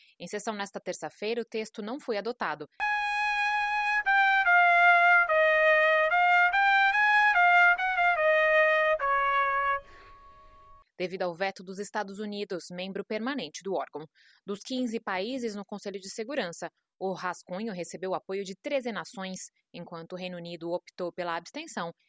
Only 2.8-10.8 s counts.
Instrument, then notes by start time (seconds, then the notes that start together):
trumpet
2.80 G#5
4.05 G5
4.45 F5
5.27 D#5
6.10 F5
6.52 G5
6.92 G#5
7.34 F5
7.77 F#5
7.96 F5
8.16 D#5
8.99 C#5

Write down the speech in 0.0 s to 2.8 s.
Em sessão nesta terça-feira, o texto não foi adotado,